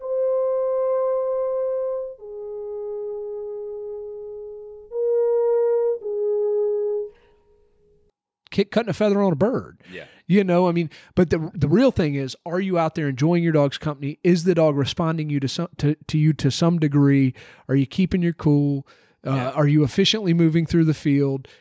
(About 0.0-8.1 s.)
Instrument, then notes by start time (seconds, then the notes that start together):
horn
0.00 C5
2.18 G#4
4.91 A#4
6.01 G#4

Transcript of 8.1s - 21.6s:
kick, cutting a feather on a bird. Yeah. You know, I mean, but the the real thing is, are you out there enjoying your dog's company? Is the dog responding you to some to, to you to some degree? Are you keeping your cool? Uh, Yeah. Are you efficiently moving through the field?